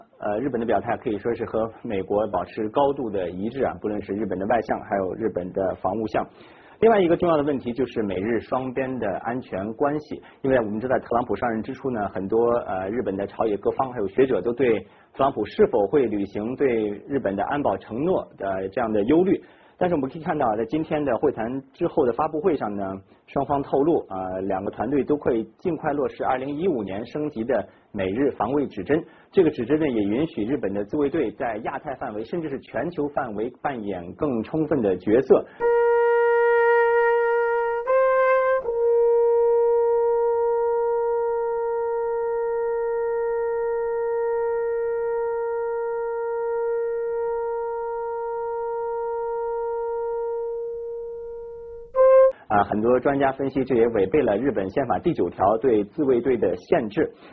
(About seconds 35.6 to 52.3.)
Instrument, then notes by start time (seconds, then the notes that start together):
horn
35.60 A#4
37.86 C5
38.64 A#4
51.94 C5